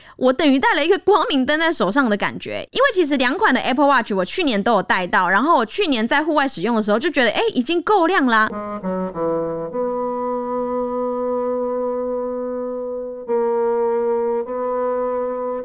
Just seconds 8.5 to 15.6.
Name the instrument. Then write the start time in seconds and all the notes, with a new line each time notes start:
bassoon
8.50 G#3
8.82 F#3
9.13 E3
9.70 B3
13.26 A#3
14.44 B3